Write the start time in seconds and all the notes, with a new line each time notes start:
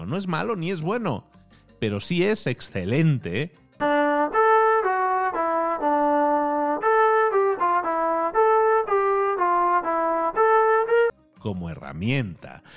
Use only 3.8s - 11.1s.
3.80 D4
4.33 A4
4.83 F#4
5.34 E4
5.80 D4
6.81 A4
7.31 G4
7.59 F4
7.83 E4
8.34 A4
8.87 G4
9.37 F4
9.83 E4
10.35 A4
10.87 A#4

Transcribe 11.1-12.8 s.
como herramienta.